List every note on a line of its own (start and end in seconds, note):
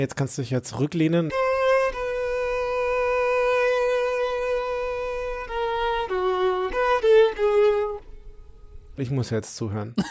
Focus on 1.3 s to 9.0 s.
1.30 1.92 C5
1.93 5.47 B4
5.47 6.09 A#4
6.09 6.70 F#4
6.72 7.02 B4
7.02 7.33 A4
7.36 7.98 G#4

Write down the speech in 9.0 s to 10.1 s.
Ich muss jetzt zuhören.